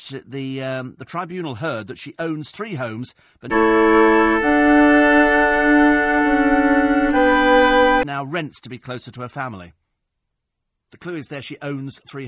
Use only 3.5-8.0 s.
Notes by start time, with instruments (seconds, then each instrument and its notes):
3.50 bassoon A3, clarinet E4, oboe A4, flute C#5
4.41 bassoon D4, clarinet D4, flute F#5
6.23 bassoon C#4
7.11 bassoon B3, oboe B4, flute G5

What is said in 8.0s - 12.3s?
now rents to be closer to her family. The clue is there she owns three